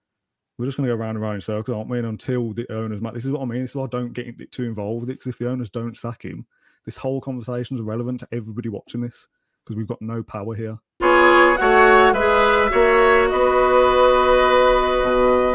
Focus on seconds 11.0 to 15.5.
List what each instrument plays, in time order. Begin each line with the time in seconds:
11.00 bassoon B3, clarinet F4, oboe G#4, flute C#5
11.56 bassoon A3, clarinet F#4, oboe C#5, flute F#5
12.12 bassoon G#3, clarinet G#4, oboe B4, flute E5
12.69 bassoon A#3, clarinet F#4, oboe C#5
13.28 bassoon B3, oboe B4, flute D#5
15.01 bassoon B2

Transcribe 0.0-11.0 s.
We're just going to go round and round in circles, aren't we? And until the owners, this is what I mean. This is why I don't get too involved with it because if the owners don't sack him, this whole conversation is relevant to everybody watching this because we've got no power here.